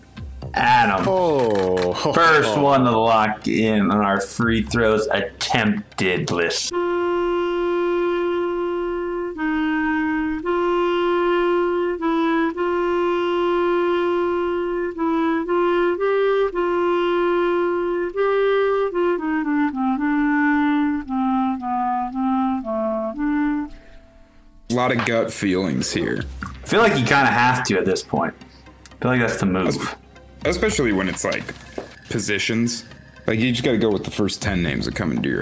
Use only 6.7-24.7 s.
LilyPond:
\new Staff \with { instrumentName = "clarinet" } { \time 4/4 \tempo 4 = 113 f'1~ | f'4 dis'2 f'4~ | f'2 e'4 f'4~ | f'2.~ f'8 e'8~ |
e'8 f'4 g'4 f'4.~ | f'4. g'4. f'8 dis'8 | d'8 c'8 d'2 c'4 | b4 c'4 a4 d'4 | }